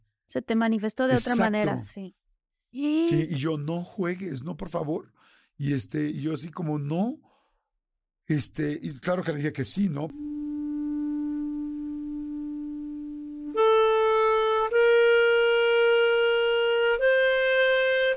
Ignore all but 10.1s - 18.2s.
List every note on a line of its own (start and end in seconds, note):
10.10 13.54 D4
13.54 14.69 A4
14.70 16.99 A#4
16.99 18.15 C5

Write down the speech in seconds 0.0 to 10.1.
Se te manifestó de otra manera, sí. Y... Sí, y yo, no juegues, no, por favor. Y este, y yo así como, no. Este, y claro que le dije que sí, ¿no?